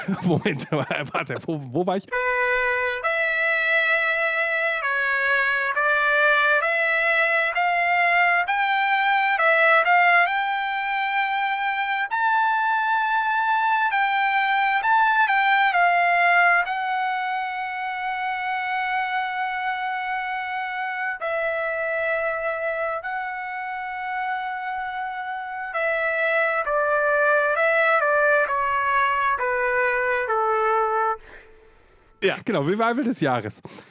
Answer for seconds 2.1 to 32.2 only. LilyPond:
\new Staff \with { instrumentName = "trumpet" } { \time 4/4 \tempo 4 = 66 b'4 e''2 cis''4 | d''4 e''4 f''4 g''4 | e''8 f''8 g''2 a''4~ | a''4 g''4 a''8 g''8 f''4 |
fis''1~ | fis''4 e''2 fis''4~ | fis''2 e''4 d''4 | e''8 d''8 cis''4 b'4 a'4 | }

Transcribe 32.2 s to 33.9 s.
Ja. Genau, Revival des Jahres.